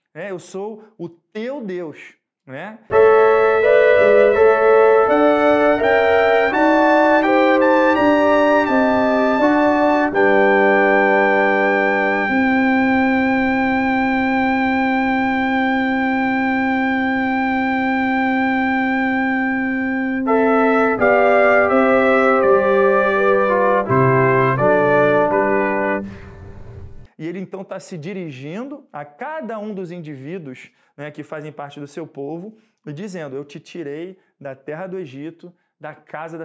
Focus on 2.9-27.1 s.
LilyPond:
<<
  \new Staff \with { instrumentName = "trumpet" } { \time 4/4 \tempo 4 = 83 e''2. fis''4 | g''4 a''4 g''8 a''8 ais''4 | a''2 g''2~ | g''1~ |
g''1~ | g''1 | e''4 f''4 e''4 d''4~ | d''4 c''4 d''4 b'4 | }
  \new Staff \with { instrumentName = "horn" } { \time 4/4 cis''4 d''4 cis''4 d''4 | e''4 d''4 c''4 d''4 | dis''4 d''4 b'2~ | b'4 c''2.~ |
c''1~ | c''1~ | c''4 d''4 c''2 | b'4 g'4 a'4 g'4 | }
  \new Staff \with { instrumentName = "trombone" } { \time 4/4 a'4 b'4 a'2 | ais'4 fis'4 g'2~ | g'4 fis'4 d'2~ | d'4 e'2.~ |
e'1~ | e'1 | a'4 g'2.~ | g'8 f'8 e'4 d'2 | }
  \new Staff \with { instrumentName = "tuba" } { \time 4/4 a4. gis8 a4 d'4 | cis'4 dis'2 d'4 | c'4 d'4 g2~ | g4 c'2.~ |
c'1~ | c'1~ | c'4 b4 c'4 g4~ | g4 c4 fis4 g4 | }
>>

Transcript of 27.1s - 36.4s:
E ele então está se dirigindo a cada um dos indivíduos né, que fazem parte do seu povo e dizendo: Eu te tirei da terra do Egito, da casa da